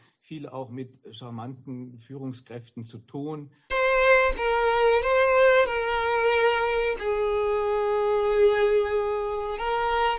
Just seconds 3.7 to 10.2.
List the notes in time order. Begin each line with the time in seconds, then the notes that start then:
3.70 C5
4.37 A#4
5.02 C5
5.66 A#4
6.99 G#4
9.58 A#4